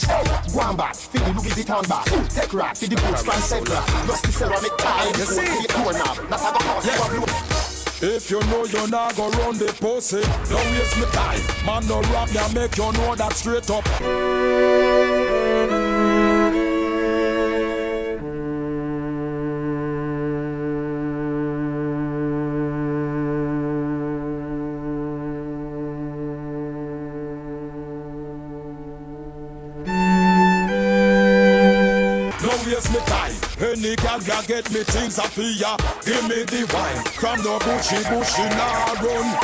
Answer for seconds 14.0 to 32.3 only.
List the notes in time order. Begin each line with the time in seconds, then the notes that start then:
14.00 B3 F#4 B4 D5
15.29 A3
15.68 G#3 E4 E5
16.49 A3 A4 C#5
18.17 D3 D4 F#5
29.85 F#3 A5
30.67 G3 B4 G5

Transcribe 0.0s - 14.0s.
Hey, go on back, for the Louis Vuitton bag. Two take rack for the boots from Segra. Rusty ceramic tile, you see it knob. That a you a blow. If you know you're not go run the pussy, don't waste me time. Man, no rap I make you know that straight up.